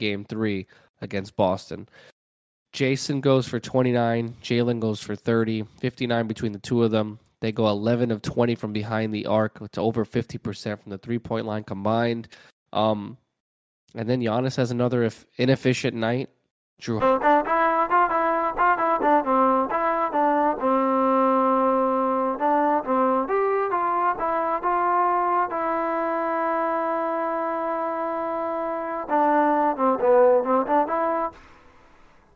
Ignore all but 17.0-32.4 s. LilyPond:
\new Staff \with { instrumentName = "trombone" } { \time 4/4 \tempo 4 = 134 c'8 d'8 e'4 f'8 e'4 f'8 | e'8 d'8 c'4 e'4 d'4 | c'1 | d'4 c'4 g'4 f'4 |
e'4 f'2 e'4~ | e'1~ | e'2. d'4~ | d'8 c'8 b4 c'8 d'8 e'4 | }